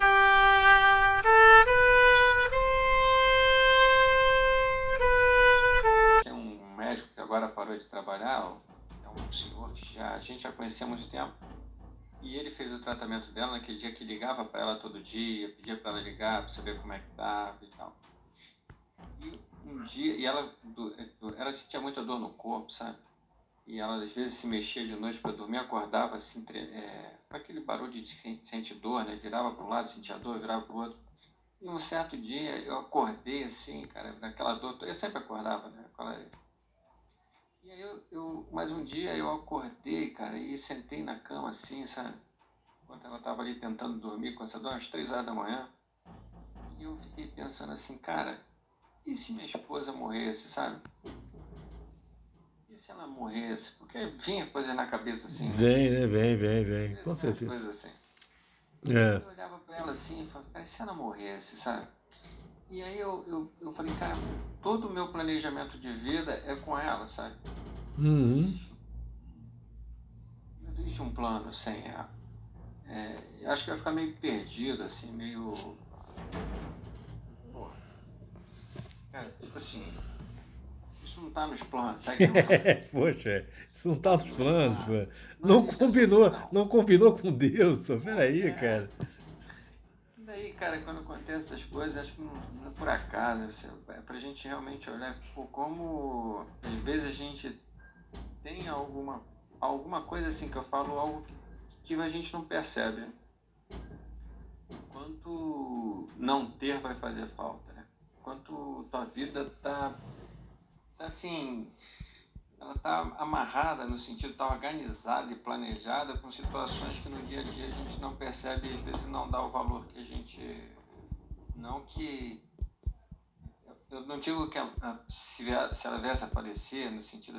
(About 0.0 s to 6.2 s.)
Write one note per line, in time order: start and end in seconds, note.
0.00 1.23 G4
1.23 1.65 A4
1.66 2.49 B4
2.52 4.99 C5
4.99 5.83 B4
5.83 6.22 A4